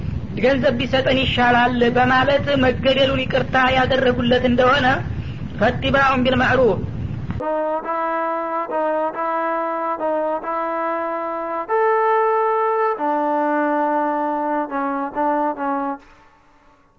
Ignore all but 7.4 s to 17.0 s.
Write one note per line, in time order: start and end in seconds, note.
7.40 7.83 D#4
7.83 8.69 E4
8.70 9.13 D#4
9.14 9.99 E4
9.99 10.42 D#4
10.42 11.68 E4
11.68 12.96 A4
12.97 14.69 D4
14.69 15.12 C#4
15.14 15.56 D4
15.56 15.99 C#4